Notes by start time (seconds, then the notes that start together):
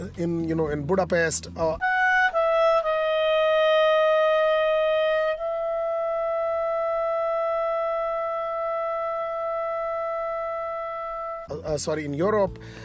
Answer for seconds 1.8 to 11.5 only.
1.80 F#5
2.32 E5
2.82 D#5
5.36 E5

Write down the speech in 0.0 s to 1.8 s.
in you know in Budapest